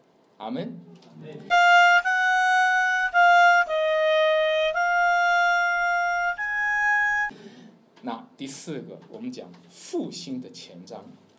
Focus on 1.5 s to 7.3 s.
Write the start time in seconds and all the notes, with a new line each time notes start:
1.50 F5
2.03 F#5
3.12 F5
3.66 D#5
4.73 F5
6.36 G#5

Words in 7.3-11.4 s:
那第四个，我们讲复兴的前章，